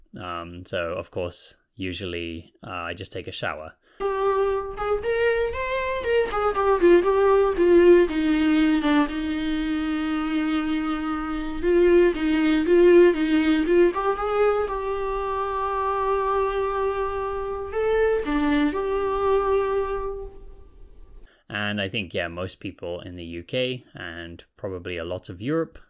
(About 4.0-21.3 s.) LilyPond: \new Staff \with { instrumentName = "viola" } { \time 4/4 \tempo 4 = 118 g'4. gis'8 ais'4 c''4 | ais'8 gis'8 g'8 f'8 g'4 f'4 | dis'4. d'8 dis'2~ | dis'2. f'4 |
dis'4 f'4 dis'4 f'8 g'8 | gis'4 g'2.~ | g'2. a'4 | d'4 g'2. | }